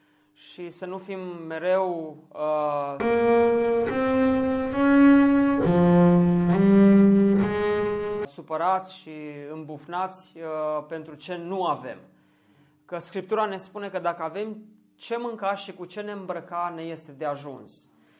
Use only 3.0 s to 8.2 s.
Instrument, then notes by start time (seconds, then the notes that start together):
double bass
3.00 A#3
3.89 C4
4.72 C#4
5.64 F3
6.53 G3
7.41 G#3